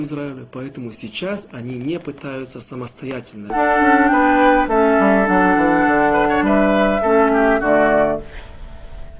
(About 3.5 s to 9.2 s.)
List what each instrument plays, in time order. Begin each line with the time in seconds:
3.50 clarinet D4, bassoon D4, oboe A4, flute F#5
3.80 bassoon C#4
4.08 bassoon B3, oboe B4, flute G5
4.67 bassoon A3, clarinet C#4, oboe A4, flute E5
4.99 bassoon G3
5.24 bassoon F#3, clarinet D4, flute F#5
5.56 bassoon E3
5.87 bassoon D3
6.12 oboe B4
6.29 oboe C#5
6.42 bassoon G3, oboe B4, flute E5
7.02 bassoon A3, clarinet C#4, oboe A4
7.33 oboe G4
7.59 bassoon D3, clarinet A3, oboe F#4, flute D5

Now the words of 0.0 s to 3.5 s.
Израиля, поэтому сейчас они не пытаются самостоятельно